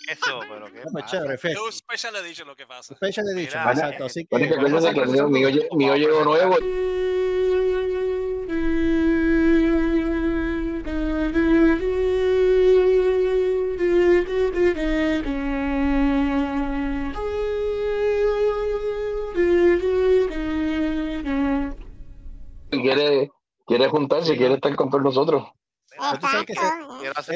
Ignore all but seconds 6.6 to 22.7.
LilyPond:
\new Staff \with { instrumentName = "viola" } { \time 4/4 \tempo 4 = 127 fis'1 | e'1~ | e'4 dis'4 e'4 fis'4~ | fis'2.~ fis'16 f'8.~ |
f'16 fis'8 f'8 dis'4 cis'4.~ cis'16~ | cis'2~ cis'16 gis'4.~ gis'16~ | gis'2. f'4 | fis'4 dis'2 cis'4 | }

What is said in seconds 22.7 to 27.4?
y quiere, quiere juntarse, quiere estar con todos nosotros. Que. Quiero hacer,